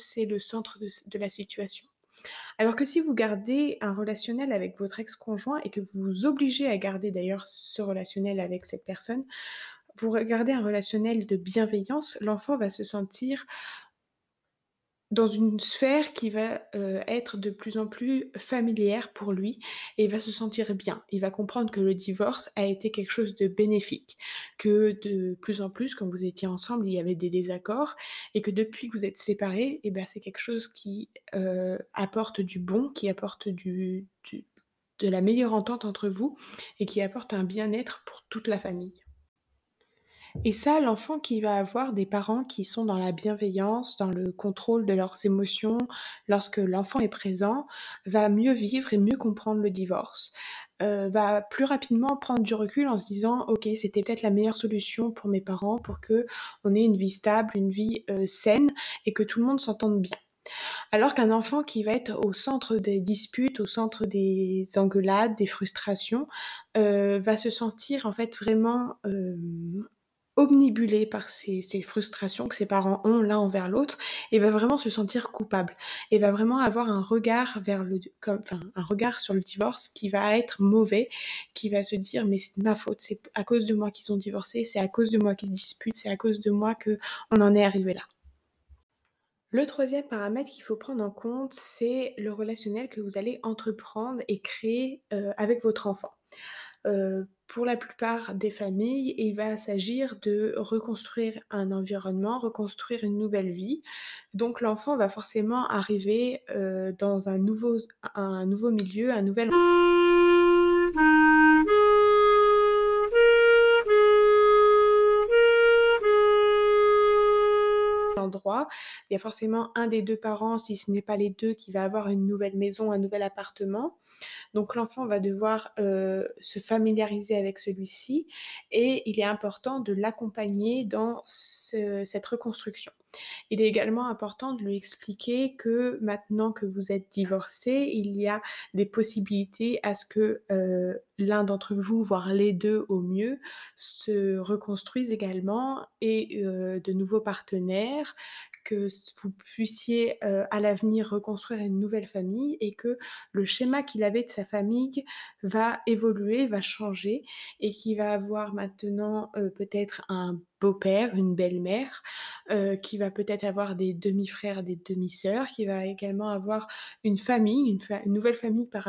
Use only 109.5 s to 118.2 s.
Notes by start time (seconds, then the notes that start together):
109.50 F4
110.93 D#4
111.64 G#4
113.11 A#4
113.85 G#4
115.27 A#4
116.00 G#4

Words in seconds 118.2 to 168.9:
endroit. Il y a forcément un des deux parents, si ce n'est pas les deux, qui va avoir une nouvelle maison, un nouvel appartement. Donc l'enfant va devoir euh, se familiariser avec celui-ci et il est important de l'accompagner dans cette reconstruction. Il est également important de lui expliquer que maintenant que vous êtes divorcé, il y a des possibilités à ce que euh, l'un d'entre vous, voire les deux au mieux, se reconstruisent également et euh, de nouveaux partenaires, que vous puissiez euh, à l'avenir reconstruire une nouvelle famille et que le schéma qu'il avait de sa famille va évoluer, va changer et qu'il va avoir maintenant euh, peut-être un beau-père, une belle-mère, euh, qui va peut-être avoir des demi-frères, des demi-sœurs, qui va également avoir une famille, une, une, nouvelle famille par